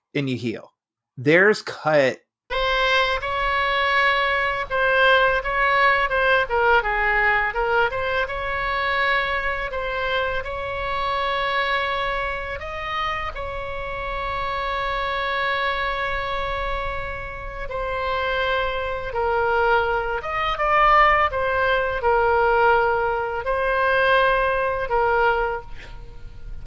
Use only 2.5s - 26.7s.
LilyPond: \new Staff \with { instrumentName = "oboe" } { \time 4/4 \tempo 4 = 83 c''4 cis''2 c''4 | cis''4 c''8 ais'8 gis'4 ais'8 c''8 | cis''2 c''4 cis''4~ | cis''2 dis''4 cis''4~ |
cis''1~ | cis''4 c''2 ais'4~ | ais'8 dis''8 d''4 c''4 ais'4~ | ais'4 c''2 ais'4 | }